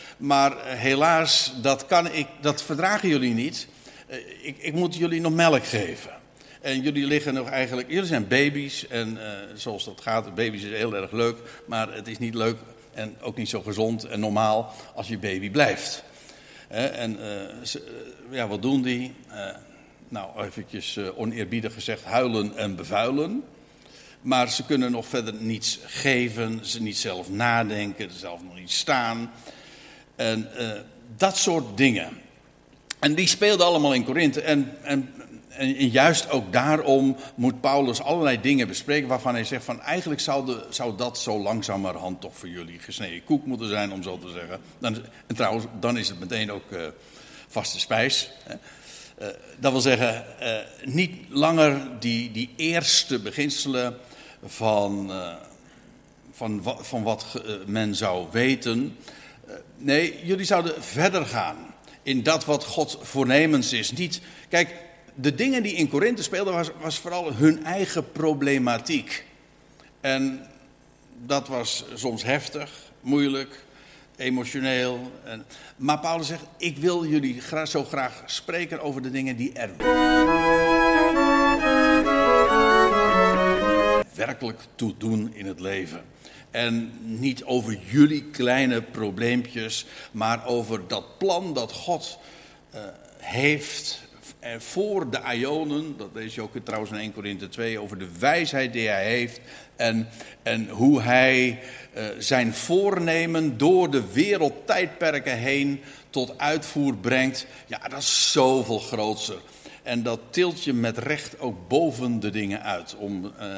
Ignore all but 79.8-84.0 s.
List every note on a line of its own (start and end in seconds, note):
79.80 80.24 B3
79.80 80.26 D#4
79.80 81.12 B4
79.80 80.26 F#5
80.25 80.69 E3
80.25 81.57 E4
80.25 81.14 G#5
80.69 80.91 E4
80.94 81.12 D#4
81.12 81.56 C#4
81.12 81.57 C#5
81.12 81.59 A5
81.57 82.04 C4
81.57 82.02 D#4
81.57 82.03 D#5
81.57 82.03 G#5
82.02 82.23 C#4
82.02 82.47 G#4
82.02 83.58 C#5
82.02 82.47 E5
82.23 82.45 B3
82.47 82.90 A3
82.47 82.70 C#4
82.47 82.91 F#5
82.70 82.87 F#4
82.87 83.12 G#3
82.87 83.10 G#4
82.87 83.36 E5
83.12 83.56 F#3
83.12 83.34 A4
83.36 83.58 F#4
83.36 84.02 D#5
83.59 84.02 G#3
83.59 83.79 D#4
83.59 84.02 C5
83.79 84.01 G#4